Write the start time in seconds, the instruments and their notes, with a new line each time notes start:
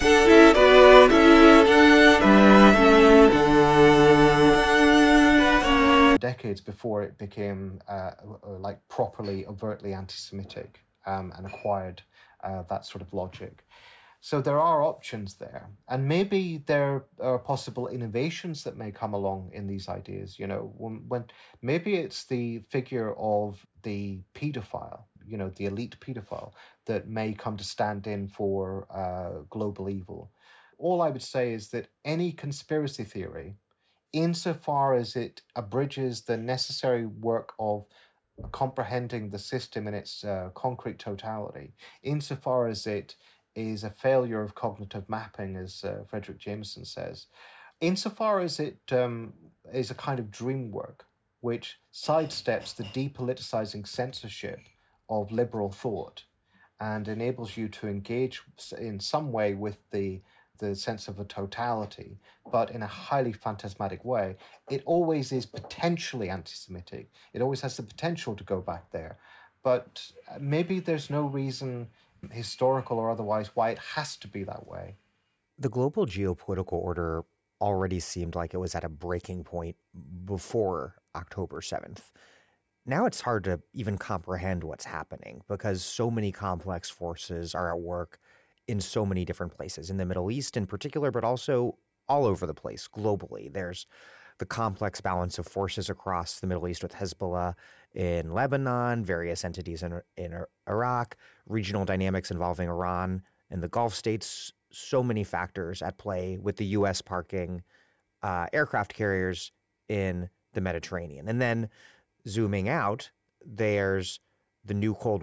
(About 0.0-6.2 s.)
0.00 viola D4, cello D4, violin A4 F#5
0.25 cello C#4, viola E4, violin E5
0.53 cello B3, viola F#4, violin B4 D5
1.09 cello C#4, viola E4, violin A4 E5
1.65 viola D4, cello D4, violin F#5
2.20 cello G3, violin B4 E5
2.73 cello A3, viola C#4, violin A4
3.31 cello D3, viola D4, violin F#5
4.54 cello D4
5.38 violin B4
5.61 cello A#3, viola C#4, violin C#5